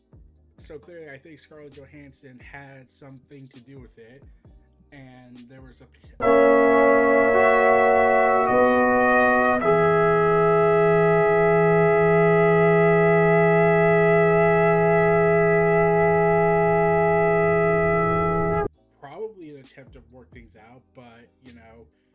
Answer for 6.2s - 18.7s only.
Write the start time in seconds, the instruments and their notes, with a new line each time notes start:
6.20 tuba A#3, trombone C#4, horn C#5, trumpet E5
7.33 trombone F#4
8.46 tuba B3, horn B4, trumpet D#5
9.60 tuba E3, trombone G#4, trumpet E5